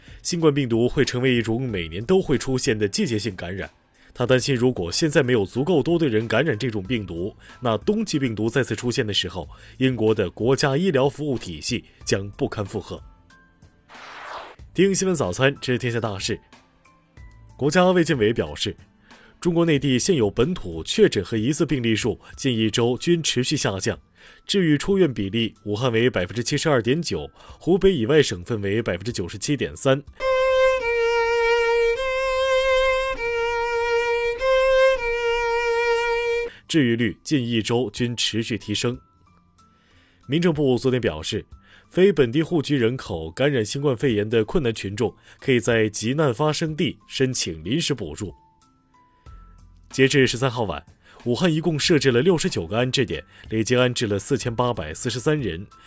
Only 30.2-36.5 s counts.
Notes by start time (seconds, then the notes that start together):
30.20 C5
30.79 A#4
31.95 C5
33.16 A#4
34.39 C5
34.96 A#4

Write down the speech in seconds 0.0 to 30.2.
新冠病毒会成为一种每年都会出现的季节性感染。他担心，如果现在没有足够多的人感染这种病毒，那冬季病毒再次出现的时候，英国的国家医疗服务体系将不堪负荷。听新闻早餐知天下大事。国家卫健委表示。中国内地现有本土确诊和疑似病例数近一周均持续下降，治愈出院比例，武汉为百分之七十二点九，湖北以外省份为百分之九十七点三，